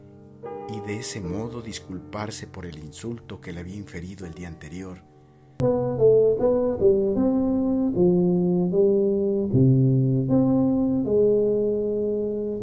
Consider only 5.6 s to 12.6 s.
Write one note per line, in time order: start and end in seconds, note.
5.60 5.98 B3
5.98 6.37 A3
6.39 6.78 B3
6.80 7.15 G3
7.15 7.93 C4
7.95 8.71 F3
8.71 9.49 G3
9.52 10.29 C3
10.29 11.05 C4
11.05 12.61 G#3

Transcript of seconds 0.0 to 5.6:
y de ese modo disculparse por el insulto que le había inferido el día anterior